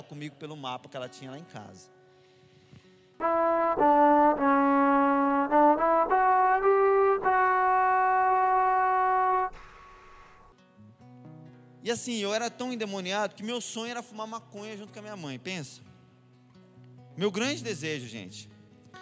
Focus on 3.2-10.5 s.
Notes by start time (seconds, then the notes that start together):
3.20 E4
3.79 D4
4.36 C#4
5.50 D4
5.77 E4
6.09 F#4
6.62 G4
7.24 F#4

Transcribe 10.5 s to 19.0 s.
E assim, eu era tão endemoniado que meu sonho era fumar maconha junto com a minha mãe, pensa. Meu grande desejo, gente.